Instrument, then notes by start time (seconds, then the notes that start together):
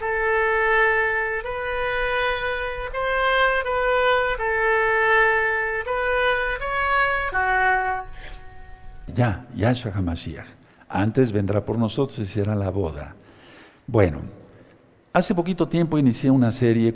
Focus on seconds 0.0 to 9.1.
oboe
0.00 A4
1.43 B4
2.93 C5
3.64 B4
4.38 A4
5.85 B4
6.60 C#5
7.32 F#4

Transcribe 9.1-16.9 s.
ya, Yahshua HaMashiach. Antes vendrá por nosotros y será la boda. Bueno, hace poquito tiempo inicié una serie,